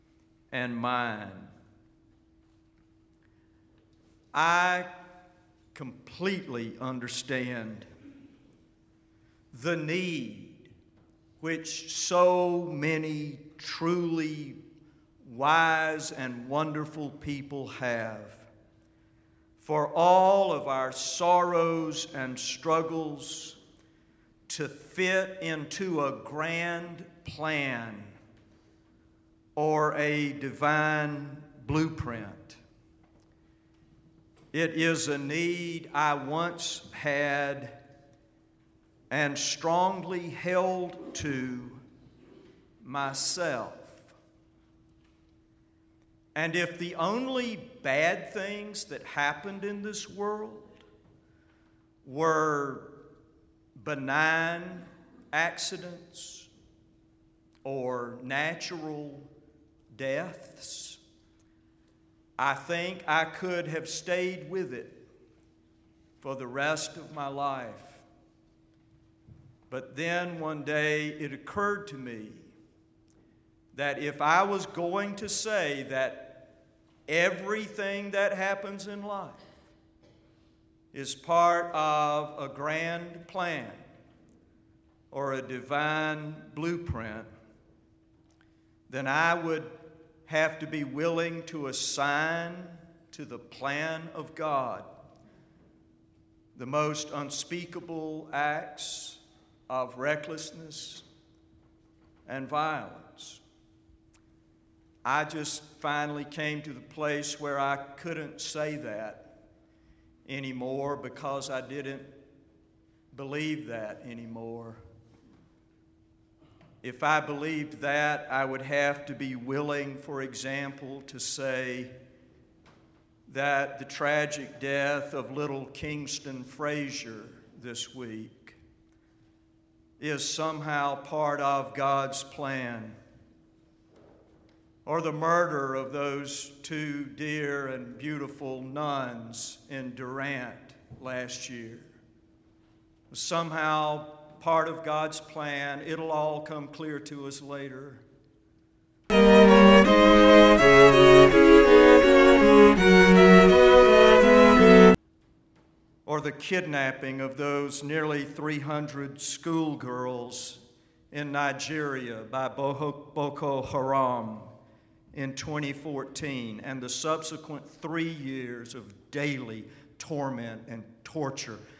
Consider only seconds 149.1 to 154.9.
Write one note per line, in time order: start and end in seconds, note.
149.10 149.85 G3
149.10 149.86 A#3
149.10 149.84 A#4
149.10 149.47 D#5
149.48 149.85 C#5
149.85 150.58 G#3
149.85 150.59 D#4
149.85 150.58 C5
149.85 150.57 D#5
150.57 151.32 C#3
150.57 150.93 G#4
150.57 151.31 C#5
150.57 150.91 E5
150.91 151.29 F#4
150.91 151.27 D#5
151.29 151.64 C#4
151.29 151.65 E4
151.29 152.03 G#4
151.29 152.75 C#5
151.64 152.01 B3
151.64 152.02 D#4
152.03 152.40 A#3
152.03 152.76 C#4
152.03 152.39 F#4
152.39 152.76 G#3
152.39 152.76 G#4
152.76 153.49 F#3
152.76 154.22 F#4
152.76 153.50 A#4
152.76 153.14 F#5
153.15 153.47 E5
153.47 153.85 B3
153.47 154.58 B4
153.47 154.20 D#5
153.85 154.19 A3
154.19 154.56 G#3
154.19 154.94 B3
154.19 154.94 E5
154.58 154.94 F#3
154.58 154.94 A4